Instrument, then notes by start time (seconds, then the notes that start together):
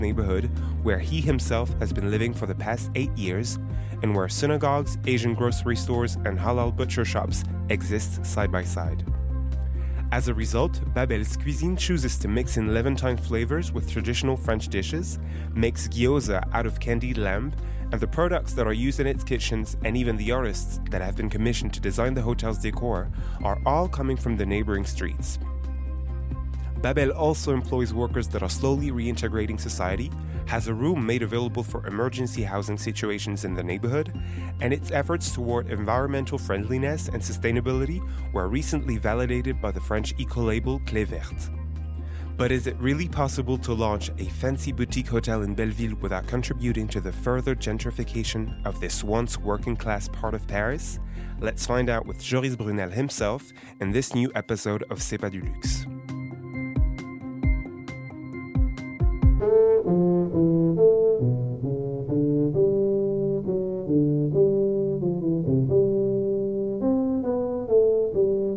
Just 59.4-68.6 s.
tuba
59.40 A3
59.85 F3
60.32 E3
60.76 A3
61.19 B2
61.62 C#3
62.07 D3
62.53 G3
63.46 F#3
63.86 D3
64.33 G3
65.00 F3
65.20 E3
65.46 C3
65.69 G3
66.80 C4
67.23 B3
67.68 A3
68.14 G3